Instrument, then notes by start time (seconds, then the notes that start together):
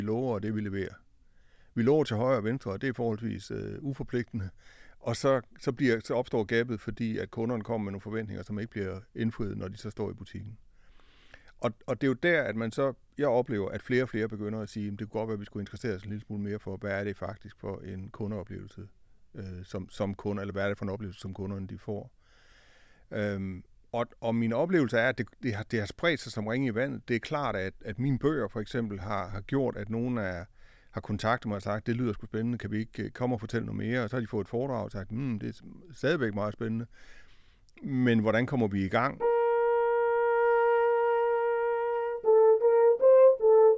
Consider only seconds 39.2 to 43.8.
horn
39.20 A#4
42.24 A4
42.60 A#4
43.00 C5
43.40 A4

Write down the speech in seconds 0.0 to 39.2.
vi lover og det, vi leverer. Vi lover til højre og venstre, og det er forholdsvis øh, uforpligtende. Og så, så, bliver, så opstår gabet, fordi at kunderne kommer med nogle forventninger, som ikke bliver indfriet, når de så står i butikken. Og, og det er jo der, at man så, jeg oplever, at flere og flere begynder at sige, at det kunne godt være, at vi skulle interessere os en lille smule mere for, hvad er det faktisk for en kundeoplevelse øh, som, som kunder, eller hvad er det for en oplevelse, som kunderne de får. Øhm, og, og min oplevelse er, at det, det, har, det har spredt sig som ringe i vandet. Det er klart, at, at mine bøger for eksempel har, har gjort, at nogen er, har kontaktet mig og sagt, det lyder sgu spændende, kan vi ikke øh, komme og fortælle noget mere? Og så har de fået et foredrag og sagt, mm, det er stadigvæk meget spændende. Men hvordan kommer vi i gang?